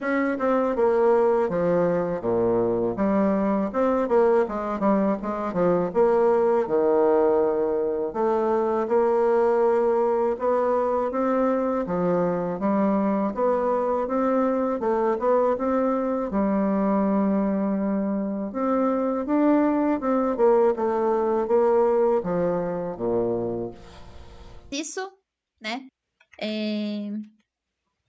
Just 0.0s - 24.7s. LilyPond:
\new Staff \with { instrumentName = "bassoon" } { \time 4/4 \tempo 4 = 81 cis'8 c'8 ais4 f4 ais,4 | g4 c'8 ais8 gis8 g8 gis8 f8 | ais4 dis2 a4 | ais2 b4 c'4 |
f4 g4 b4 c'4 | a8 b8 c'4 g2~ | g4 c'4 d'4 c'8 ais8 | a4 ais4 f4 ais,4 | }